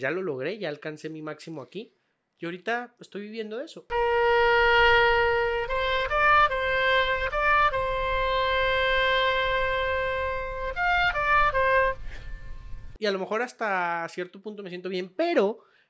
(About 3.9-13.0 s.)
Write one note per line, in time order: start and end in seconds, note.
3.90 5.68 A#4
5.68 6.08 C5
6.09 6.49 D5
6.49 7.30 C5
7.31 7.71 D5
7.71 10.73 C5
10.75 11.13 F5
11.13 11.53 D5
11.53 11.93 C5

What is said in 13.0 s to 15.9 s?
Y a lo mejor hasta cierto punto me siento bien, pero